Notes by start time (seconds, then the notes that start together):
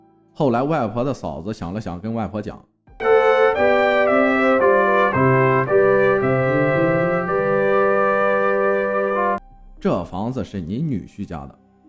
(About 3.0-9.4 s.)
3.00 A3 A4 C5 F#5
3.54 B3 G4 D5 G5
4.06 C4 E5
4.35 C5
4.59 G3 F4 D5
4.85 B4
5.12 C3 E4 G4 C5
5.66 G3 G4 B4 D5
6.20 C3 C5 E5
6.46 D3
6.74 E3
7.00 F3
7.26 G3 B4 D5
9.15 F4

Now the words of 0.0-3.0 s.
后来外婆的嫂子想了想，跟外婆讲